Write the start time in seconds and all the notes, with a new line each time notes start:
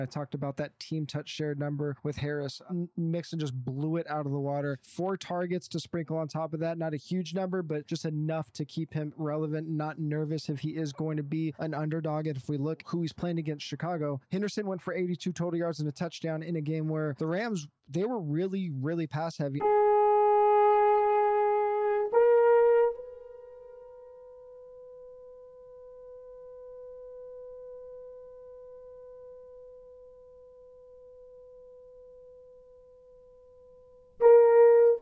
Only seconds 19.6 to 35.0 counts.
19.60 G#4
22.12 A#4
22.94 B4
34.20 A#4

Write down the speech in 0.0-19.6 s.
I talked about that team touch share number with Harris. Mixon just blew it out of the water. Four targets to sprinkle on top of that that. Not a huge number, but just enough to keep him relevant, not nervous if he is going to be an underdog. And if we look who he's playing against Chicago, Henderson went for 82 total yards and a touchdown in a game where the Rams they were really, really pass heavy.